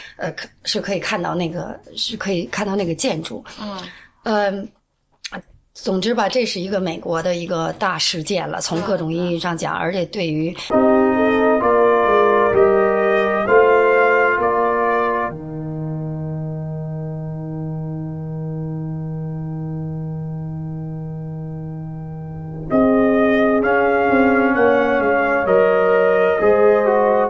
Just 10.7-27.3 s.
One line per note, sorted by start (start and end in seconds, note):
10.70 11.61 C4
10.70 11.59 D#4
10.70 11.15 G4
10.70 11.62 D#5
11.15 11.61 A4
11.59 12.05 A#3
11.59 12.51 F4
11.59 13.45 A#4
11.59 12.54 D5
12.05 12.52 G#3
12.52 13.45 G3
12.52 13.45 G4
12.52 13.47 D#5
13.45 14.38 A3
13.45 15.32 F4
13.45 14.37 C5
13.45 14.39 F5
14.37 15.28 A#3
14.37 22.67 A#4
14.37 15.30 D5
15.28 22.67 D#3
15.28 23.62 D#4
15.28 22.69 G5
22.70 23.63 C4
22.70 24.53 G#4
22.70 23.62 D#5
23.62 25.46 C#4
23.62 24.09 C#4
23.62 24.54 F5
24.09 24.55 C4
24.53 24.99 A#3
24.53 26.38 C#5
24.53 25.01 F#5
24.99 25.45 G#3
24.99 25.46 F5
25.45 26.37 F#3
25.45 26.39 A#4
25.45 27.30 D#5
26.40 27.30 G#3
26.40 26.85 G#4
26.40 27.30 C5
26.85 27.30 F#4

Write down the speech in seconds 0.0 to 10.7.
呃，可是可以看到那个是可以看到那个建筑。嗯嗯，总之吧，这是一个美国的一个大事件了，从各种意义上讲，而且对于